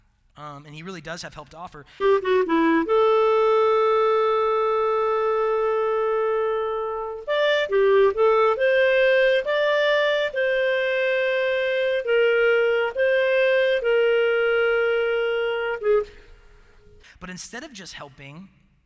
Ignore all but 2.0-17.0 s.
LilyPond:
\new Staff \with { instrumentName = "clarinet" } { \time 4/4 \tempo 4 = 137 g'8 fis'8 e'4 a'2~ | a'1~ | a'1 | d''4 g'4 a'4 c''4~ |
c''4 d''2 c''4~ | c''2. ais'4~ | ais'4 c''2 ais'4~ | ais'2.~ ais'8 gis'8 | }